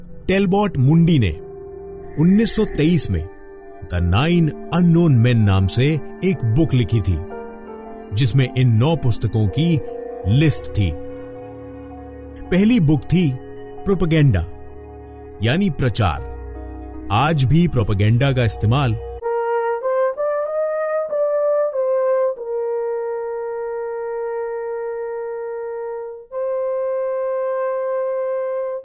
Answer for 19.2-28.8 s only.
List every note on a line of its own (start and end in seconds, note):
19.21 19.81 A#4
19.81 20.13 C5
20.16 20.46 D5
20.46 21.09 D#5
21.09 21.72 D5
21.72 22.36 C5
22.37 26.31 A#4
26.31 28.83 C5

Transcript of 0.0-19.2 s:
टेलबॉट मुंडी ने 1923 में द नाइन अननोन मैन नाम से एक बुक लिखी थी, जिसमें इन नौ पुस्तकों की लिस्ट थी। पहली बुक थी प्रोपगेंडा, यानी प्रचार। आज भी प्रोपगेंडा का इस्तेमाल